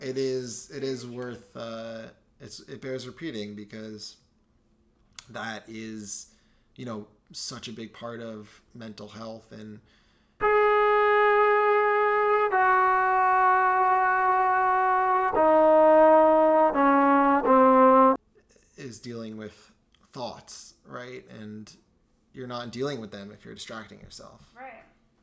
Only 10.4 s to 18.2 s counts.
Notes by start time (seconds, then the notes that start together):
10.41 G#4
12.51 F#4
15.35 D#4
16.73 C#4
17.45 C4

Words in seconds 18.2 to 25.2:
is dealing with thoughts right and you're not dealing with them if you're distracting yourself right.